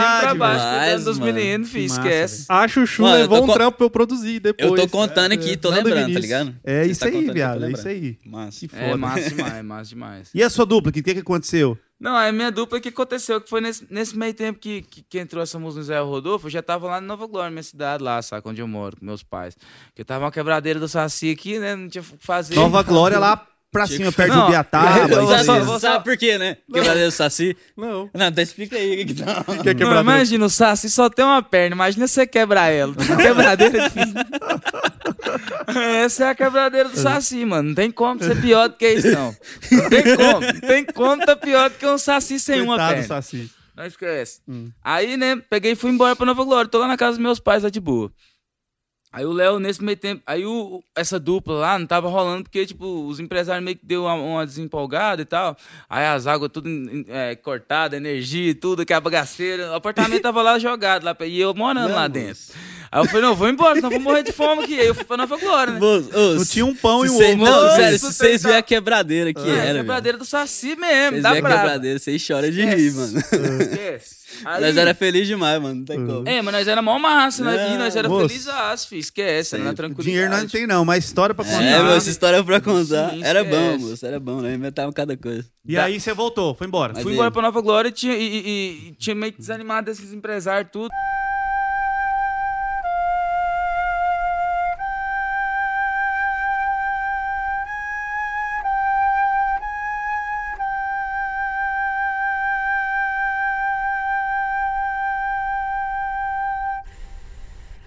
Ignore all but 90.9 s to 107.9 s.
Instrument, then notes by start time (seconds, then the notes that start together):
flute
90.90 G5
92.83 F5
94.77 G5
97.65 G#5
98.62 G5
99.60 G#5
100.57 G5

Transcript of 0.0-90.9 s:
cima e pra baixo, Mas, cuidando dos meninos, filho, esquece. A Chuchu Mano, eu levou um co- trampo pra eu produzir depois. Eu tô contando aqui, tô lembrando, tá ligado? É Você isso tá aí, viado. É isso aí. Massa. Que foda. É massa demais, massa demais. E a sua dupla, o que, que, que aconteceu? Não, a minha dupla, o que aconteceu? Que foi nesse, nesse meio tempo que, que, que entrou essa música no Zé Rodolfo, eu já tava lá em Nova Glória, minha cidade lá, saca? Onde eu moro, com meus pais. Que eu tava uma quebradeira do Saci aqui, né? Não tinha o que fazer. Nova Glória lá pra cima, perto do vou Sabe por quê, né? Quebradeiro do Saci. Não. Não, então explica aí o que que tá. Que é Não, quebradeira. imagina, o Saci só tem uma perna, imagina você quebrar ela. Uma quebradeira é difícil. Essa é a quebradeira do Saci, mano. Não tem como ser pior do que isso, não. Não tem como. Não tem como tá pior do que um Saci sem uma Coitado, perna. Saci. Não esquece. Hum. Aí, né, peguei e fui embora pra Nova Glória. Tô lá na casa dos meus pais, lá de boa. Aí o Léo, nesse meio tempo, aí o, essa dupla lá não tava rolando porque, tipo, os empresários meio que deu uma, uma desempolgada e tal. Aí as águas tudo é, cortadas, energia e tudo, que a bagaceira. O apartamento tava lá jogado, lá, pra- e eu morando lá dentro. Aí eu falei, não, vou embora, senão vou morrer de fome aqui. Aí eu fui pra Nova Glória, né? Não tinha um pão e um cê- ovo. Não, Moço, sério, se vocês verem a quebradeira que É, era, velho. quebradeira do Saci mesmo, Vocês dá verem a brava. quebradeira, vocês choram de rir, mano. Esquece. Aí- Nós era feliz demais, mano. Não tem como. É, mas nós era mó massa, nós, É, e nós era moço. felizes, filho. Esquece, era na tranquilidade. Dinheiro nós não tem, não, mas história pra contar. É, essa história pra contar. Sim, era bom, esquece. moço. Era bom, né? Inventava cada coisa. E aí você voltou, foi embora. Mas Fui embora aí? pra Nova Glória e tinha, e, e- e tinha meio que desanimado desses empresários, tudo.